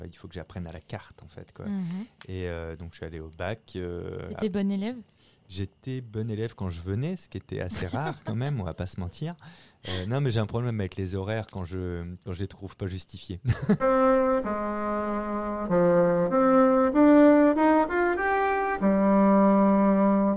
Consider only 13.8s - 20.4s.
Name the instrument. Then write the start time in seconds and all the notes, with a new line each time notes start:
bassoon
13.80 C4
14.44 G#3
15.68 F3
16.29 C4
16.92 D4
17.55 D#4
17.88 F4
18.16 G4
18.80 G3